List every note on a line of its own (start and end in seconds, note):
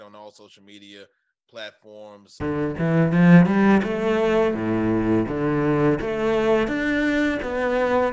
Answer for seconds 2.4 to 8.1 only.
2.40 2.75 D3
2.78 3.12 E3
3.12 3.46 F3
3.46 3.81 G3
3.83 4.54 A3
4.54 5.25 A2
5.27 5.99 D3
6.00 6.67 A3
6.67 7.38 D4
7.42 8.13 B3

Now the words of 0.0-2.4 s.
on all social media platforms.